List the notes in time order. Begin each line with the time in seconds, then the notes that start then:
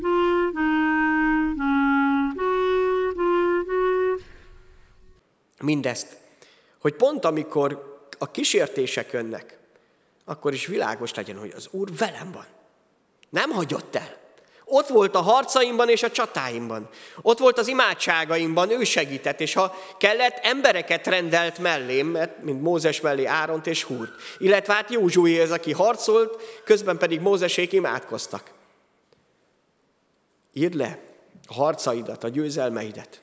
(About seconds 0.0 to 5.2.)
0.00 F4
0.52 D#4
1.55 C#4
2.35 F#4
3.15 F4
3.65 F#4